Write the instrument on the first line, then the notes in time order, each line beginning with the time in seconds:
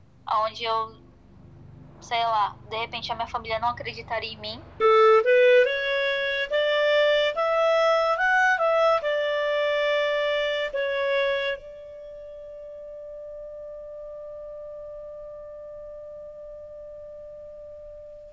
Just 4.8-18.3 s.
clarinet
4.80 A4
5.23 B4
5.65 C#5
6.50 D5
7.35 E5
8.17 F#5
8.58 E5
9.01 D5
10.73 C#5
11.56 D5